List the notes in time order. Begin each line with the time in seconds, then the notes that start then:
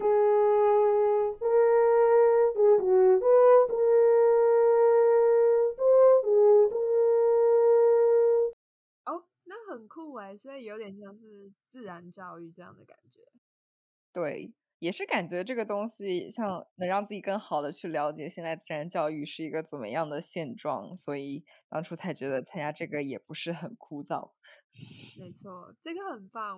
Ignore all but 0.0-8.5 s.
0.00 G#4
1.41 A#4
2.55 G#4
2.79 F#4
3.21 B4
3.69 A#4
5.78 C5
6.23 G#4
6.71 A#4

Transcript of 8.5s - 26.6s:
哦，那很酷哎，所以有点像是自然教育这样的感觉。对，也是感觉这个东西像能让自己更好的去了解现在自然教育是一个怎么样的现状，所以当初才觉得参加这个也不是很枯燥。没错，这个很棒。